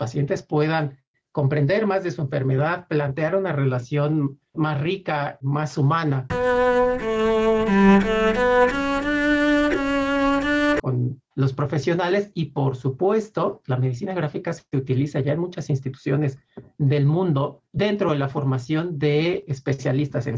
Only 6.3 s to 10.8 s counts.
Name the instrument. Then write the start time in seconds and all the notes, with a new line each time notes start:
cello
6.30 B3
7.00 A3
7.67 G3
8.02 A3
8.35 B3
8.70 C#4
9.02 D4
9.74 C#4
10.42 D4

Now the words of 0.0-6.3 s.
pacientes puedan comprender más de su enfermedad, plantear una relación más rica, más humana